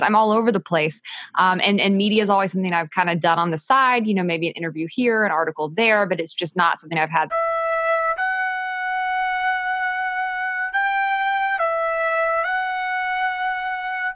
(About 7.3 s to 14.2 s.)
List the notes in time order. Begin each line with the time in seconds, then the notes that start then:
7.30 E5
8.16 F#5
10.73 G5
11.59 E5
12.44 F#5